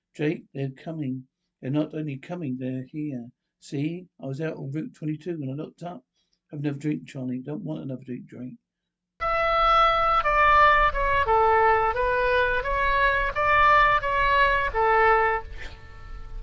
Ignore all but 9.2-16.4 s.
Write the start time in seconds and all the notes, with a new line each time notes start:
9.20 E5
10.23 D5
10.93 C#5
11.26 A4
11.94 B4
12.63 C#5
13.34 D5
14.01 C#5
14.73 A4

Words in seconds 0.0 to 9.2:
Jake, they're coming. They're not only coming, they're here. See, I was out on Route 22 when I looked up. Have another drink, Charlie. Don't want another drink, drink.